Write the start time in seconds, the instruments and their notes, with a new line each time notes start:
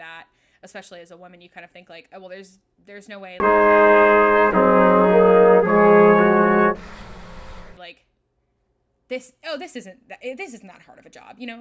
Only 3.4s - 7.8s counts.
3.40 bassoon G#3, trombone D#4, trumpet G#4 C5
4.52 bassoon F#3, trombone C4, trumpet D#4 G#4
5.11 trombone A#3
5.61 bassoon F3, trombone G#3, trumpet G#4 C#5
6.19 trumpet F#4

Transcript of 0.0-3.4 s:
that especially as a woman you kind of think like oh well there's there's no way